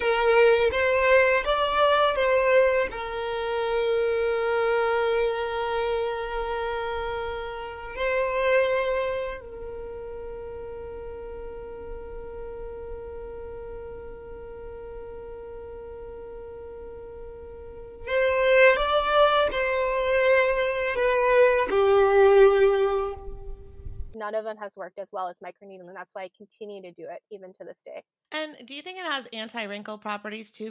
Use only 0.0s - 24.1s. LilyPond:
\new Staff \with { instrumentName = "violin" } { \time 4/4 \tempo 4 = 83 ais'4 c''4 d''4 c''4 | ais'1~ | ais'2. c''4~ | c''4 ais'2.~ |
ais'1~ | ais'1~ | ais'4 c''4 d''4 c''4~ | c''4 b'4 g'2 | }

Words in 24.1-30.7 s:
None of them has worked as well as microneedling. And that's why I continue to do it even to this day. And do you think it has anti wrinkle properties too?